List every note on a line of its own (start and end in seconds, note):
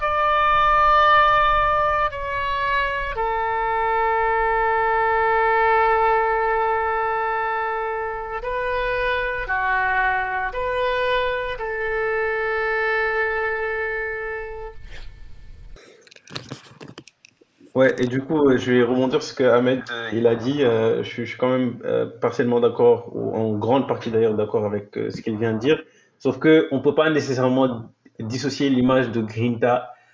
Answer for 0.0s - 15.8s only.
0.00 2.11 D5
2.11 3.15 C#5
3.15 8.42 A4
8.42 9.47 B4
9.47 10.52 F#4
10.53 11.58 B4
11.58 14.74 A4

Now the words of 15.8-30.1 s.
Ouais, et du coup, je vais rebondir sur ce que Ahmed euh, il a dit. Euh, je, suis, quand même euh, partiellement d'accord, ou en grande partie d'ailleurs d'accord avec ce qu'il vient de dire. Sauf que on peut pas nécessairement dissocier l'image de Grinta